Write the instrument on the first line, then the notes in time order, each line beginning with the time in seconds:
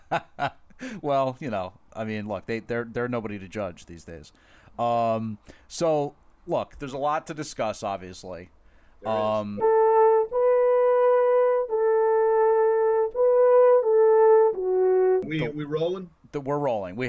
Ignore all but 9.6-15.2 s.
horn
9.60 A4
10.31 B4
11.69 A4
13.14 B4
13.82 A4
14.53 F#4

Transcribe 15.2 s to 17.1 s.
Are we the- we rolling? that we're rolling. We